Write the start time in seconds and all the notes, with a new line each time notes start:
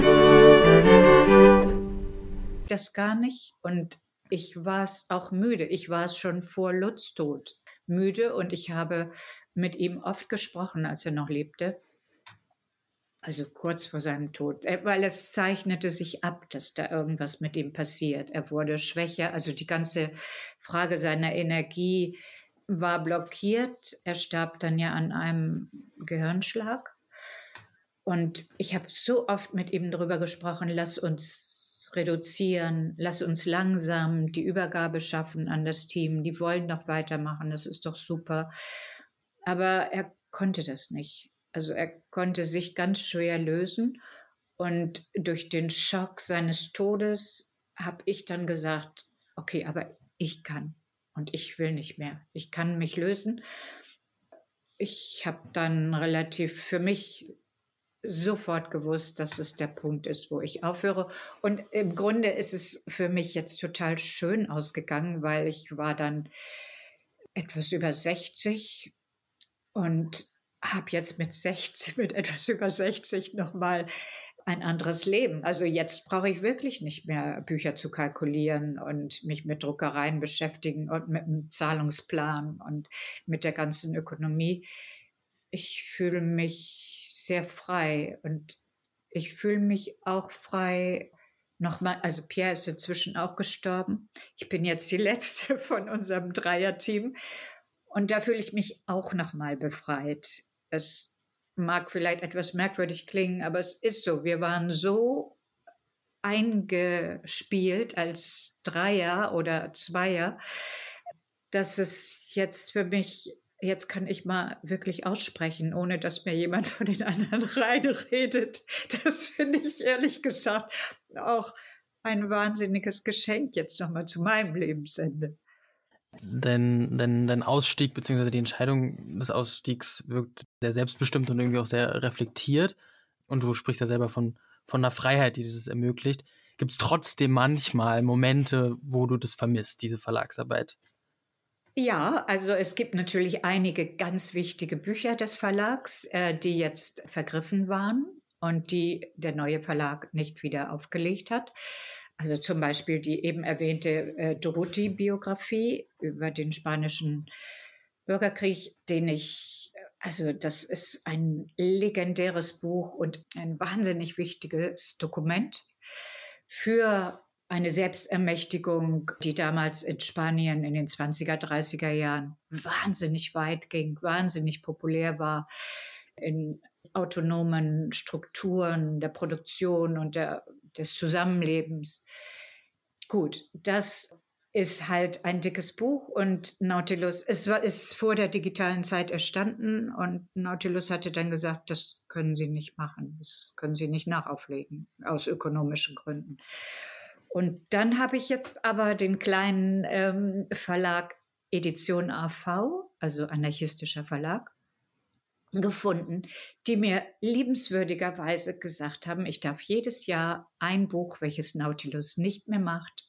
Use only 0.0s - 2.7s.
0.00 D3 A3 F#4 D5
0.62 E3 G4
0.82 F#3 D4 A4 C5
1.04 D3 F#4
1.25 G3 G4 B4